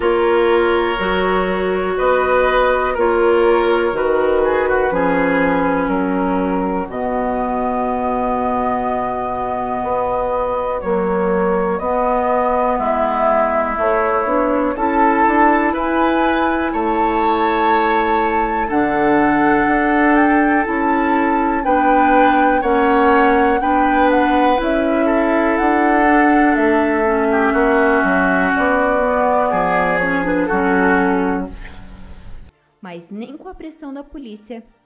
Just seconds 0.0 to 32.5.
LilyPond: <<
  \new Staff \with { instrumentName = "flute" } { \time 4/4 \tempo 4 = 61 cis''2 dis''4 cis''4 | b'2 ais'4 dis''4~ | dis''2. cis''4 | dis''4 e''4 cis''4 a''4 |
gis''4 a''2 fis''4~ | fis''8 g''8 a''4 g''4 fis''4 | g''8 fis''8 e''4 fis''4 e''4~ | e''4 d''4. cis''16 b'16 a'4 | }
  \new Staff \with { instrumentName = "oboe" } { \time 4/4 ais'2 b'4 ais'4~ | ais'8 gis'16 fis'16 gis'4 fis'2~ | fis'1~ | fis'4 e'2 a'4 |
b'4 cis''2 a'4~ | a'2 b'4 cis''4 | b'4. a'2~ a'16 g'16 | fis'2 gis'4 fis'4 | }
  \new Staff \with { instrumentName = "clarinet" } { \time 4/4 f'4 fis'2 f'4 | fis'4 cis'2 b4~ | b2. fis4 | b2 a8 d'8 e'4~ |
e'2. d'4~ | d'4 e'4 d'4 cis'4 | d'4 e'4. d'4 cis'8~ | cis'4. b4 cis'16 d'16 cis'4 | }
  \new Staff \with { instrumentName = "bassoon" } { \time 4/4 ais4 fis4 b4 ais4 | dis4 f4 fis4 b,4~ | b,2 b4 ais4 | b4 gis4 a8 b8 cis'8 d'8 |
e'4 a2 d4 | d'4 cis'4 b4 ais4 | b4 cis'4 d'4 a4 | ais8 fis8 b4 f4 fis4 | }
>>